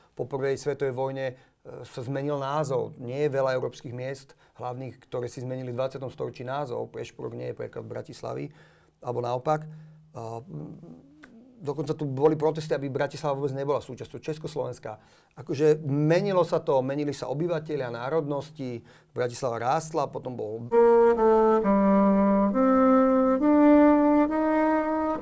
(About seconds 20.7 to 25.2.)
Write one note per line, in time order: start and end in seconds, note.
20.70 21.15 A#3
21.16 21.60 A3
21.62 22.52 G3
22.52 23.39 C4
23.39 24.28 D4
24.28 25.18 D#4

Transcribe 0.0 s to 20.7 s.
Po prvej svetovej vojne e, sa zmenil názov. Nie je veľa európskych miest hlavných, ktoré si zmenili v 20. storočí názov. Prešporok nie je preklad Bratislavy, alebo naopak dokonca tu boli protesty, aby Bratislava vôbec nebola súčasťou Československa. Akože menilo sa to, menili sa obyvateľia, národnosti, Bratislava rástla, potom bol